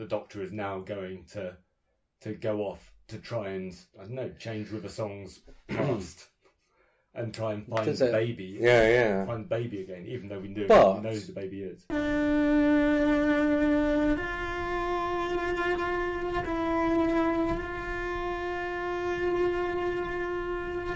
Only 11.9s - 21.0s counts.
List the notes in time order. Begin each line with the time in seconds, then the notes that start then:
11.90 D4
14.16 F4
16.44 E4
17.57 F4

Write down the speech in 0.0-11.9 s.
the Doctor is now going to to go off to try and I don't know change River Song's past and try and find the baby, Yeah, yeah. find the baby again, even though we know But- we know who the baby is.